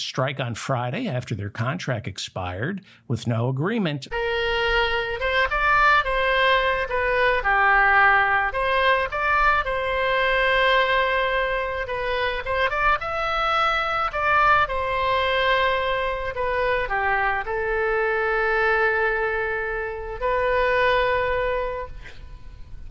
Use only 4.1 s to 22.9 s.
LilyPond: \new Staff \with { instrumentName = "oboe" } { \time 4/4 \tempo 4 = 108 ais'2 c''8 d''4 c''8~ | c''4 b'4 g'2 | c''4 d''4 c''2~ | c''2 b'4 c''8 d''8 |
e''2 d''4 c''4~ | c''2 b'4 g'4 | a'1~ | a'4 b'2. | }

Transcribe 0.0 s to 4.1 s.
strike on Friday after their contract expired with no agreement